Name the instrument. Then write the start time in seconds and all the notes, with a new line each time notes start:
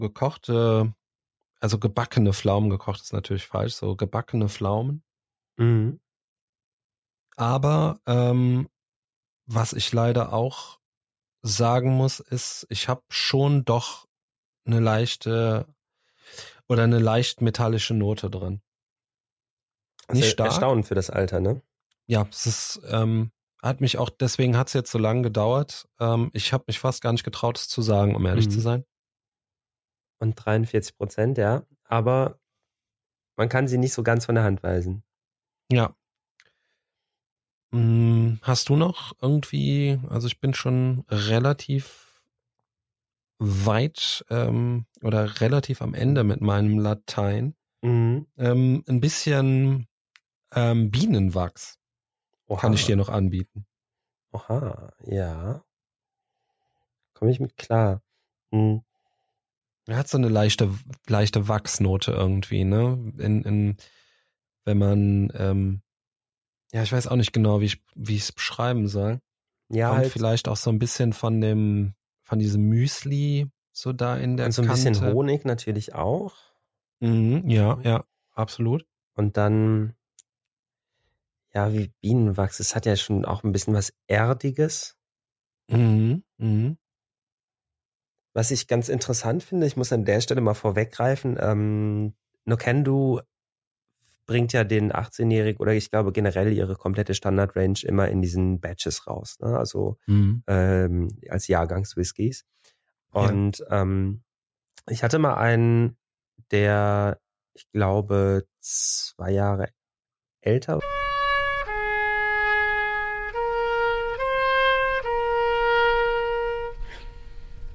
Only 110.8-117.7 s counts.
oboe
110.80 C#5
111.66 G#4
113.33 A#4
114.18 C5
115.03 A#4